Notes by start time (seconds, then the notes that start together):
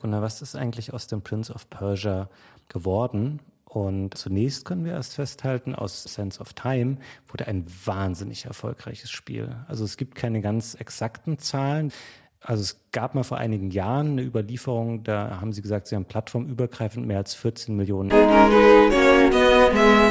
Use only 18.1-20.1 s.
18.10 G#3 B3 D#4 G#4
18.28 C#4 A#4
18.50 D#4 G#4 B4
18.89 A#3 C#4 F#4 C#5
19.30 B3 D#5
19.71 G#3 G#4 E5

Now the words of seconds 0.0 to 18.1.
Gunnar, was ist eigentlich aus dem Prince of Persia geworden? Und zunächst können wir erst festhalten, aus Sense of Time wurde ein wahnsinnig erfolgreiches Spiel. Also es gibt keine ganz exakten Zahlen. Also es gab mal vor einigen Jahren eine Überlieferung, da haben sie gesagt, sie haben plattformübergreifend mehr als 14 Millionen